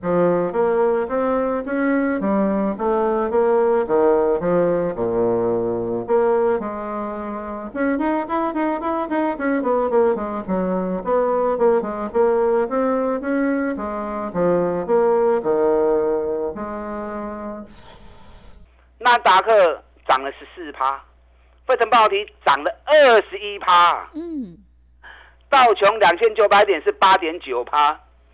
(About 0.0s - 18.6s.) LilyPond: \new Staff \with { instrumentName = "bassoon" } { \time 4/4 \tempo 4 = 109 f4 ais4 c'4 cis'4 | g4 a4 ais4 dis4 | f4 ais,2 ais4 | gis2 cis'8 dis'8 e'8 dis'8 |
e'8 dis'8 cis'8 b8 ais8 gis8 fis4 | b4 ais8 gis8 ais4 c'4 | cis'4 gis4 f4 ais4 | dis2 gis2 | }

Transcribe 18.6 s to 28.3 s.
纳达克涨了十四趴，费城半导体涨了二十一趴。嗯，道琼两千九百点是八点九趴，